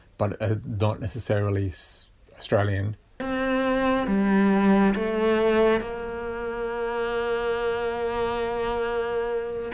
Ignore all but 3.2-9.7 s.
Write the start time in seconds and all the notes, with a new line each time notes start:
3.20 C4
4.07 G3
4.94 A3
5.80 A#3